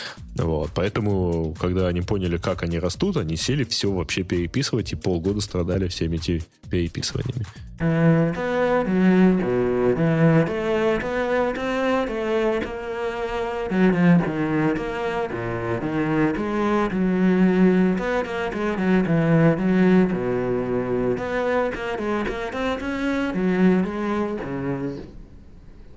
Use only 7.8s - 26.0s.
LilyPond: \new Staff \with { instrumentName = "cello" } { \time 4/4 \tempo 4 = 112 e4 b4 fis4 b,4 | e4 a4 b4 c'4 | a4 ais2 fis8 f8 | dis4 ais4 ais,4 dis4 |
gis4 fis2 b8 ais8 | gis8 fis8 e4 fis4 b,4~ | b,4 b4 ais8 gis8 ais8 c'8 | cis'4 fis4 gis4 cis4 | }